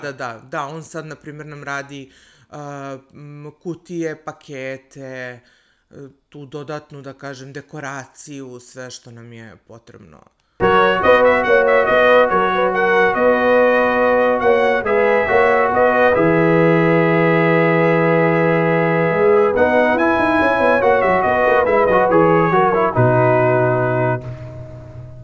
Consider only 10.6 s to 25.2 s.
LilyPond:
<<
  \new Staff \with { instrumentName = "trumpet" } { \time 4/4 \tempo 4 = 141 cis''4 dis''8 e''8 fis''8 e''8 dis''4 | cis''4 fis''4 dis''2~ | dis''4 fis''4 e''2 | dis''4 e''2.~ |
e''1~ | e''4 fis''4 gis''2 | fis''8 e''8 dis''4 e''8 dis''8 cis''4~ | cis''4 b'2. | }
  \new Staff \with { instrumentName = "horn" } { \time 4/4 ais'4 b'4 cis''4 b'4 | ais'8 b'8 ais'4 b'2~ | b'4 cis''4 b'4 cis''4 | b'1~ |
b'1~ | b'2. cis''4~ | cis''4 b'2. | ais'4 fis'2. | }
  \new Staff \with { instrumentName = "trombone" } { \time 4/4 fis'1~ | fis'1~ | fis'2 gis'4 fis'4~ | fis'4 gis'2.~ |
gis'1~ | gis'4 dis'4 e'2 | fis'2 e'8 fis'8 gis'4 | fis'8 e'8 dis'2. | }
  \new Staff \with { instrumentName = "tuba" } { \time 4/4 fis4 b4 ais4 b4 | fis2 b2~ | b4 ais4 gis4 ais4 | b4 e2.~ |
e1 | gis4 b4 e'8 dis'8 cis'8 b8 | ais8 fis8 b8 ais8 gis8 fis8 e4 | fis4 b,2. | }
>>